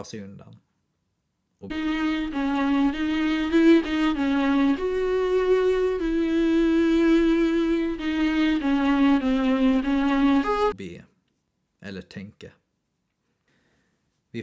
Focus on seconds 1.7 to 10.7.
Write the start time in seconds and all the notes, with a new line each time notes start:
1.70 D#4
2.32 C#4
2.93 D#4
3.51 E4
3.84 D#4
4.15 C#4
4.78 F#4
5.99 E4
7.98 D#4
8.60 C#4
9.20 C4
9.83 C#4
10.43 G#4